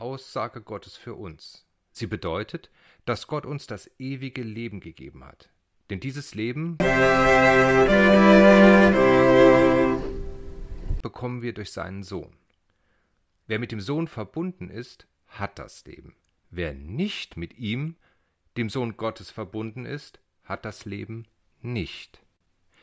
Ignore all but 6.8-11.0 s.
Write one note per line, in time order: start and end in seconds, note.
6.80 7.86 C3
6.80 7.85 G4
6.80 7.85 C5
6.80 7.87 E5
7.87 8.93 G3
7.87 8.13 F4
7.87 8.94 B4
7.87 8.92 D5
8.15 8.41 E4
8.41 8.91 F4
8.91 10.00 C3
8.91 9.96 E4
8.91 9.99 G4
8.91 9.97 C5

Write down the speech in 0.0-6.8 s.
Aussage Gottes für uns? Sie bedeutet, dass Gott uns das ewige Leben gegeben hat. Denn dieses Leben